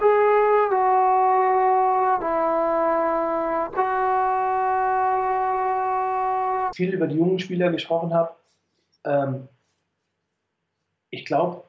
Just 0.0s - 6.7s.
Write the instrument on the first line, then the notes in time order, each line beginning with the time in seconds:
trombone
0.00 G#4
0.70 F#4
2.20 E4
3.76 F#4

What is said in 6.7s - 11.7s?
viel über die jungen Spieler gesprochen habe, ähm, ich glaube,